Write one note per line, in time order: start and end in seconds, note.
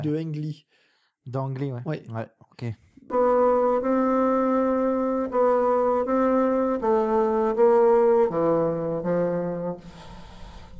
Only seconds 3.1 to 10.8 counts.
3.10 3.81 B3
3.81 5.29 C4
5.31 6.05 B3
6.05 6.79 C4
6.81 7.55 A3
7.55 8.29 A#3
8.29 9.03 E3
9.03 9.77 F3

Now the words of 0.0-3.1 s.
de Ang Lee. D'Ang Lee, ouais. Ouais. ouais. Ok.